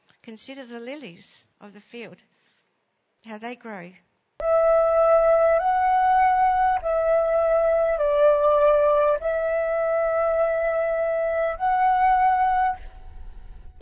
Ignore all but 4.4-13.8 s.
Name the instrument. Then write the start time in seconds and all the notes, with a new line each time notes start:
flute
4.40 E5
5.58 F#5
6.82 E5
7.98 D5
9.19 E5
11.56 F#5